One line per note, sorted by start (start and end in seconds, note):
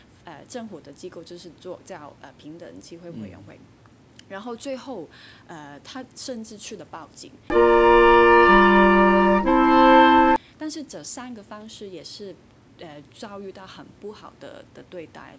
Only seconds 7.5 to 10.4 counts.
7.50 8.47 A#3
7.50 9.41 F4
7.50 9.40 D5
7.50 9.44 A#5
8.47 9.42 G3
9.42 10.36 C4
9.42 10.36 E4
9.42 10.36 C5
9.42 10.36 A5